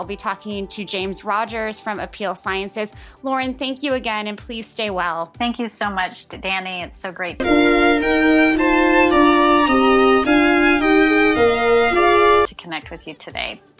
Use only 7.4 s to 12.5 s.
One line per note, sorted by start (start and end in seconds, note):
7.40 7.96 F4
7.40 8.55 A#4
7.40 8.00 F5
7.47 8.00 D4
8.00 9.12 D#4
8.00 8.52 D#4
8.00 8.57 G5
8.52 9.65 F4
8.52 9.11 A5
8.59 9.10 C5
9.10 9.67 D4
9.10 9.66 D5
9.10 10.23 A#5
9.67 10.23 C4
9.67 10.24 G4
9.67 10.24 D#5
10.24 10.79 D4
10.24 10.80 F4
10.24 10.80 F5
10.24 10.80 G#5
10.79 11.35 D#4
10.79 11.06 G4
10.79 11.93 D#5
10.79 11.35 G5
11.06 11.35 G#4
11.35 11.91 A#3
11.35 11.92 A#4
11.35 12.45 F5
11.91 12.45 F4
11.91 12.45 G#4
11.91 12.45 D5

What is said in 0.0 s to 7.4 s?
be talking to James Rogers from Apeel Sciences. Lauren, thank you again, and please stay well. Thank you so much, Dani. It's so great